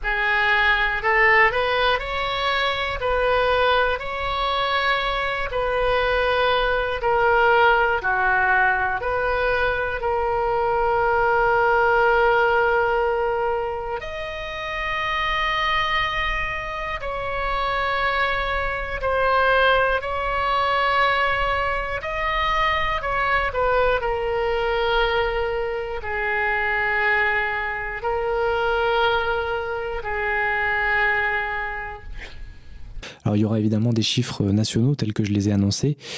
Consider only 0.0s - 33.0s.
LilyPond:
\new Staff \with { instrumentName = "oboe" } { \time 4/4 \tempo 4 = 60 gis'4 a'8 b'8 cis''4 b'4 | cis''4. b'4. ais'4 | fis'4 b'4 ais'2~ | ais'2 dis''2~ |
dis''4 cis''2 c''4 | cis''2 dis''4 cis''8 b'8 | ais'2 gis'2 | ais'2 gis'2 | }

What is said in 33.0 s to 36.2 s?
Alors il y aura évidemment des chiffres nationaux tels que je les ai annoncés.